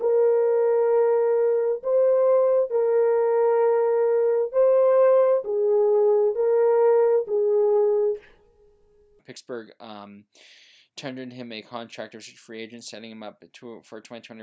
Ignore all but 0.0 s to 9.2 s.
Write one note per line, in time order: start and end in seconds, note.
0.00 1.82 A#4
1.83 2.70 C5
2.70 4.52 A#4
4.52 5.43 C5
5.44 6.35 G#4
6.35 7.26 A#4
7.27 8.18 G#4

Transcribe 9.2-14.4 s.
Pittsburgh um, tendered him a contract as a free agent, setting him up to, for a 2020